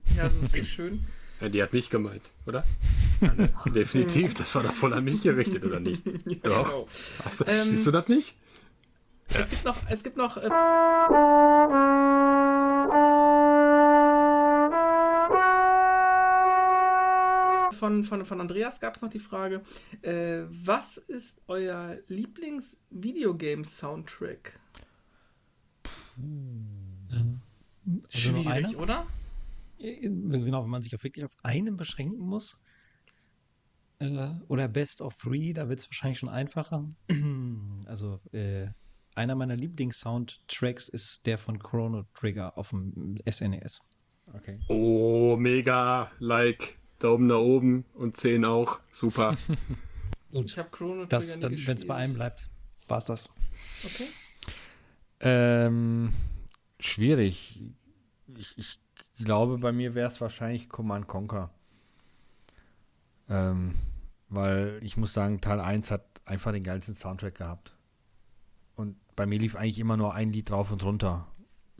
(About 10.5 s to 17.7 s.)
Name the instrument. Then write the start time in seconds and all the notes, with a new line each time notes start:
trombone
10.50 E4
11.11 D4
11.68 C#4
12.92 D4
14.70 E4
15.32 F#4